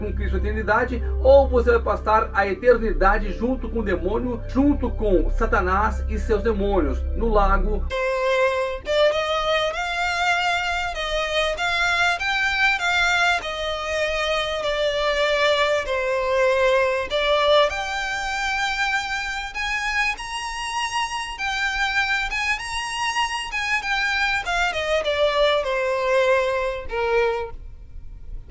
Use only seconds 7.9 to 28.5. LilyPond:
\new Staff \with { instrumentName = "violin" } { \time 4/4 \tempo 4 = 98 c''4. d''8 dis''4 f''4~ | f''4 dis''4 f''4 g''4 | f''4 dis''2 d''4~ | d''4 c''2 d''4 |
g''2. gis''4 | ais''2 g''4. gis''8 | ais''4. gis''8 g''4 f''8 dis''8 | d''4 c''2 ais'4 | }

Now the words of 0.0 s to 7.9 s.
com Cristo a eternidade ou você vai passar a eternidade junto com o demônio, junto com Satanás e seus demônios, no lago